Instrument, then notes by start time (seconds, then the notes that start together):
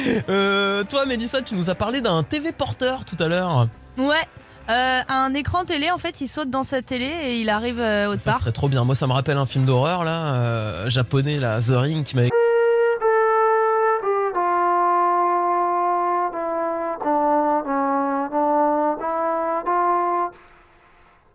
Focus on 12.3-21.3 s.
trombone
12.30 A#4
13.00 A4
14.02 G4
14.34 F4
16.32 E4
17.03 D4
17.64 C#4
18.30 D4
18.99 E4
19.65 F4